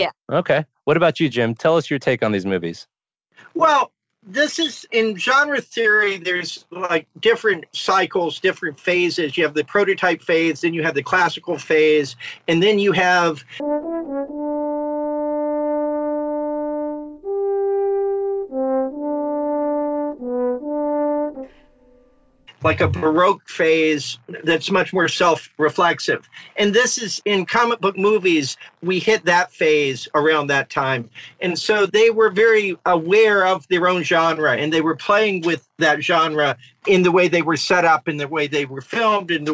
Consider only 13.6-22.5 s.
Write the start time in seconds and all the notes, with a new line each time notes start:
13.60 D4
13.82 E4
14.05 C#4
14.27 D4
17.23 G4
18.49 C4
18.90 D4
20.19 B3
20.59 D4
21.34 C4